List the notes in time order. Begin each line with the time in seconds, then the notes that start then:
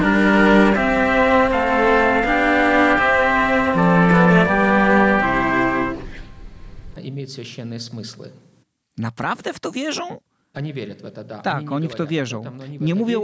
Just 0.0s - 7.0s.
0.00 G3 D4 A#4
0.75 C4 G4 E5
1.51 A3 A4 F5
2.23 B3 D4 G4
2.98 C4 E5
3.74 F3 A4 D5
4.12 B3
4.29 A3
4.46 G3 B3 G4
5.18 C3 E4 C5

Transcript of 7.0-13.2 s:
ma święte smysły. Naprawdę w to wierzą? Oni wierzą w to. Tak, oni w to wierzą. Nie mówią